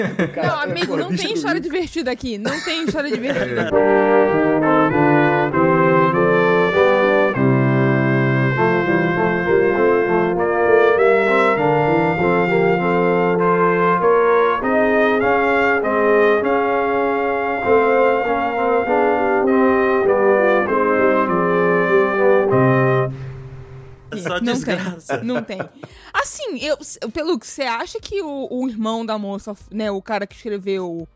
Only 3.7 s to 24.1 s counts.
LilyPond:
<<
  \new Staff \with { instrumentName = "trumpet" } { \time 4/4 \tempo 4 = 99 g'4. a'8 b'4 c''4 | d''2 c''2~ | c''2. d''4 | e''4 f''2. |
c''4 cis''4 dis''4 f''4 | dis''4 f''2.~ | f''2 dis''4 d''4 | c''4 d''2 dis''4 | }
  \new Staff \with { instrumentName = "horn" } { \time 4/4 d'4 dis'4 f'4 g'4 | a'4 g'8 d'8 e'2 | f'1 | ais'2 a'8 g'8 a'4~ |
a'4 ais'4 gis'2~ | gis'2. c''4 | ais'4 gis'8 g'2 f'8 | dis'4 gis'4 g'2 | }
  \new Staff \with { instrumentName = "trombone" } { \time 4/4 ais4. c'8 d'4 c'4~ | c'4 b4 g2 | a8 g8 a8 ais8 c'8 a8 ais4~ | ais8 c'8 d'4 c'8 ais8 c'4 |
f'2 dis'4 cis'4 | c'4 cis'2 c'4 | cis'8 c'8 d'4 c'4 b4 | c'2~ c'8 b8 c'4 | }
  \new Staff \with { instrumentName = "tuba" } { \time 4/4 g4 dis4 d4 e4 | f4 g4 c2 | f8 e8 f8 g8 a8 f8 ais8 a8 | g4 d8 e8 f2~ |
f4 ais4 c'4 cis'4 | gis4 cis'2 a4 | ais4 b4 c'4 g4 | gis8 g8 f4 g4 c4 | }
>>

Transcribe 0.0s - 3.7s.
o cara Não, amigo, não tem história divertida aqui. Não tem história divertida É